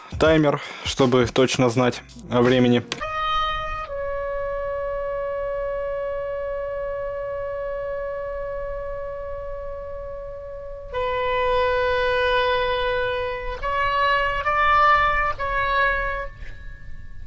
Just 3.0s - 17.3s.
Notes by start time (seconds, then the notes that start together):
3.00 D#5
3.87 C#5
10.93 B4
13.61 C#5
14.44 D5
15.38 C#5